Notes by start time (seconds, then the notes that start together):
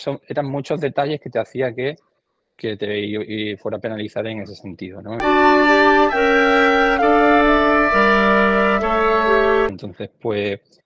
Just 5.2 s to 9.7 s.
5.20 D4 F#4 D5 A5
5.66 G4
6.08 C#4 A#4 E5 G5
6.97 D4 A4 D5 F5
7.46 E5
7.91 G3 A#4
8.79 A3 A4 C#5
9.26 G4